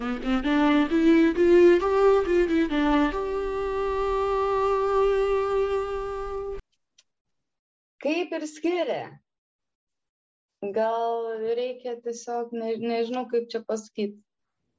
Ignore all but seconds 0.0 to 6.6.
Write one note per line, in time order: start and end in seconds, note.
0.00 0.21 B3
0.23 0.43 C4
0.43 0.88 D4
0.90 1.35 E4
1.35 1.80 F4
1.80 2.25 G4
2.26 2.48 F4
2.48 2.69 E4
2.69 3.12 D4
3.12 6.59 G4